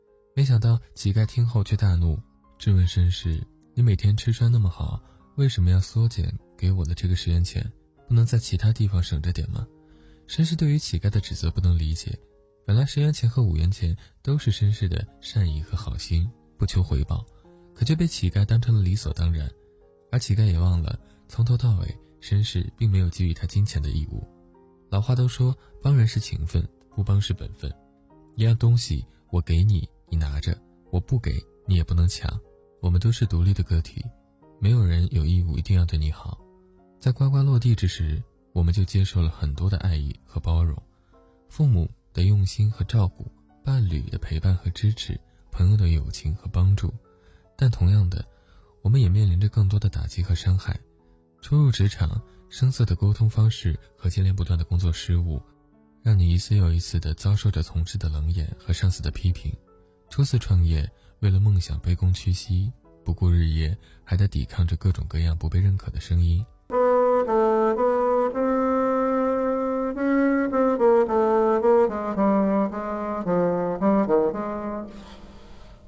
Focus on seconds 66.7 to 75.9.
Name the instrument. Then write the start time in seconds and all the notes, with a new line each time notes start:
bassoon
66.70 B3
67.26 A3
67.75 B3
68.33 C4
69.94 C#4
70.51 C4
70.78 A#3
71.07 A3
71.60 A#3
71.88 G#3
72.15 G3
72.70 G#3
73.24 F3
73.79 G3
74.06 D#3
74.32 G#3